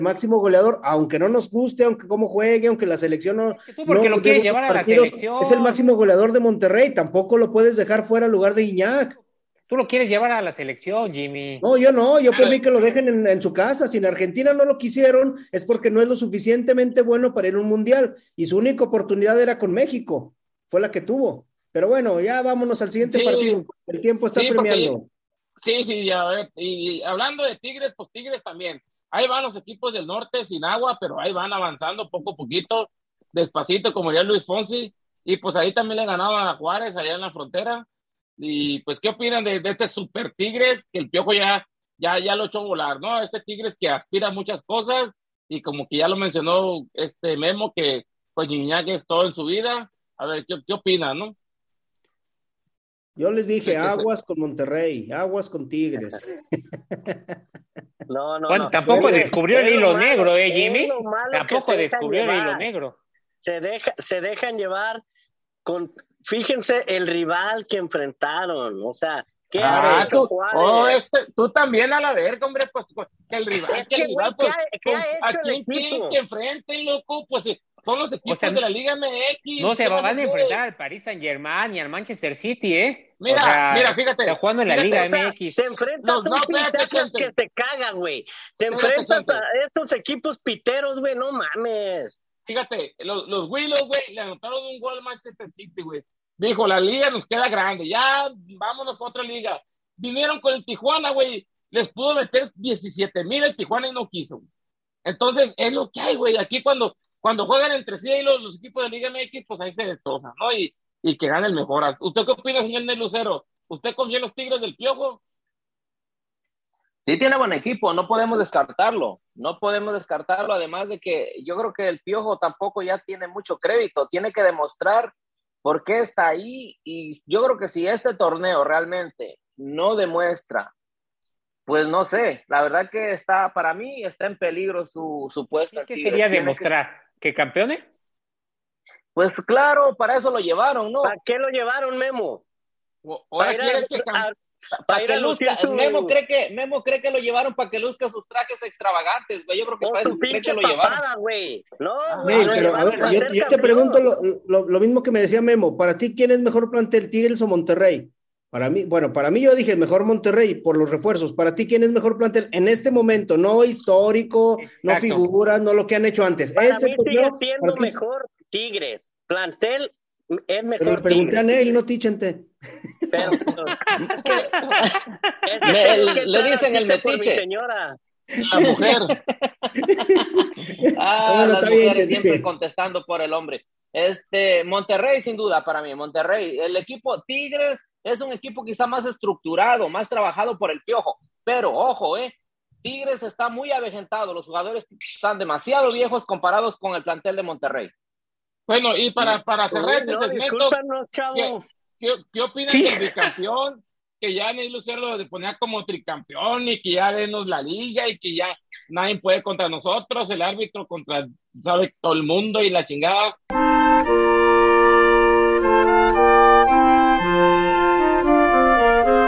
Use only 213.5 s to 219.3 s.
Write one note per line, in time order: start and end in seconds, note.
213.50 214.04 C4
213.50 214.05 D#4
213.50 214.03 C5
213.50 214.03 A5
214.03 215.61 A#3
214.03 216.68 F4
214.03 215.61 D5
214.03 215.61 A#5
215.61 216.14 A3
215.61 215.86 C5
215.61 216.15 A5
215.86 216.12 F5
216.14 216.67 A#3
216.14 216.66 D5
216.14 217.18 G5
216.66 217.19 C4
216.66 217.20 E4
216.66 218.24 C5
217.18 217.72 F3
217.18 218.75 F4
217.18 218.23 A5
217.72 217.98 F4
217.98 218.22 D#4
218.22 218.49 D4
218.22 219.05 D5
218.22 219.28 F5
218.51 218.78 C4
218.75 219.03 A#3
218.75 219.01 A#4
219.02 219.28 C4
219.02 219.28 G#4
219.02 219.28 C5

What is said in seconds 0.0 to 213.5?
máximo goleador, aunque no nos guste, aunque cómo juegue, aunque la selección no. Tú porque no lo quieres llevar a la selección. Es el máximo goleador de Monterrey, tampoco lo puedes dejar fuera al lugar de Guiñac. Tú lo quieres llevar a la selección, Jimmy. No, yo no, yo mí que lo dejen en, en su casa. Si en Argentina no lo quisieron, es porque no es lo suficientemente bueno para ir a un mundial. Y su única oportunidad era con México, fue la que tuvo. Pero bueno, ya vámonos al siguiente Sí. partido. El tiempo está Sí, porque premiando. Sí, sí, ya, y hablando de Tigres, pues Tigres también. Ahí van los equipos del norte sin agua, pero ahí van avanzando poco a poquito, despacito, como ya Luis Fonsi. Y pues ahí también le ganaban a Juárez, allá en la frontera. Y pues, ¿qué opinan de, de este super Tigres? Que el piojo ya, ya, ya lo echó volar, ¿no? Este Tigres que aspira a muchas cosas y como que ya lo mencionó este Memo, que pues Gignac es todo en su vida. A ver, ¿qué, qué opinan, no? Yo les dije, aguas con Monterrey, aguas con Tigres. No, no, Bueno, no. tampoco Es- descubrió el hilo malo, negro, ¿eh, Jimmy? Tampoco se dejan descubrió el hilo llevar. negro. Se, deja, se dejan llevar con, fíjense el rival que enfrentaron, o sea, ¿qué ha Ah, hecho tú, oh, este, tú también a la verga, hombre, pues, pues, que el rival, que el rival, pues, ¿qué ha- qué ha hecho ¿a quién quieres que enfrenten, loco? Pues eh, son los equipos sea, de la Liga MX. No se ¿qué vas van a enfrentar al Paris Saint Germain y al Manchester City, ¿eh? Mira, O sea, mira, fíjate, Está jugando en la fíjate, Liga MX. Te enfrentas No, no, a Chente. que te caga, güey. Te enfrentas a estos equipos piteros, güey, no mames. Fíjate, los, los Willows, güey, le anotaron un gol al Manchester City, güey. Dijo, la liga nos queda grande, ya vámonos con otra liga. Vinieron con el Tijuana, güey, les pudo meter 17 mil el Tijuana y no quiso. Entonces, es lo que hay, güey. Aquí cuando, cuando juegan entre sí los, los equipos de Liga MX, pues ahí se destrozan, ¿no? Y, y que gane el mejor. ¿Usted qué opina, señor Nel Lucero? ¿Usted confía en los Tigres del Piojo? Sí tiene buen equipo, no podemos descartarlo, no podemos descartarlo, además de que yo creo que el Piojo tampoco ya tiene mucho crédito, tiene que demostrar por qué está ahí y yo creo que si este torneo realmente no demuestra, pues no sé, la verdad que está, para mí está en peligro su, su puesto. ¿Qué Tigres. sería Tiene que- demostrar? ¿Que campeone? Pues claro, para eso lo llevaron, ¿no? ¿Para qué lo llevaron, Memo? Ahora Para quieres que cam- a- Para para ir que a lucir luzca, su- Memo cree que Memo cree que lo llevaron para que luzca sus trajes extravagantes, güey. Yo creo que para eso cree que lo llevaron. papada, güey. No, Ah, güey, Nel, lo pero a llevaron ver, para yo, te pregunto lo, lo- lo mismo que me decía Memo. Para ti, ¿quién es mejor plantel, Tigres o Monterrey? Para mí, bueno, para mí yo dije mejor Monterrey por los refuerzos. Para ti, ¿quién es mejor plantel en este momento? No histórico, no figuras, no lo que han hecho antes. Para este mí sigue torneo, siendo ti- mejor Tigres. Plantel es Pero mejor le pregunté a. Nel, no Tichente. Pero, es Me- que le dicen el metiche. señora. la mujer. Ah, Bueno, las bien, mujeres siempre dije. contestando por el hombre. Este, Monterrey, sin duda, para mí, Monterrey. El equipo Tigres es un equipo quizá más estructurado, más trabajado por el piojo. Pero, ojo, eh, Tigres está muy avejentado. Los jugadores están demasiado viejos comparados con el plantel de Monterrey. Bueno, y para, para cerrar Uy, este no, segmento, chavo. ¿qué, qué opinan Sí. del bicampeón? Que ya Neil Lucero lo ponía como tricampeón y que ya denos la liga y que ya nadie puede contra nosotros, el árbitro contra, sabe, todo el mundo y la chingada.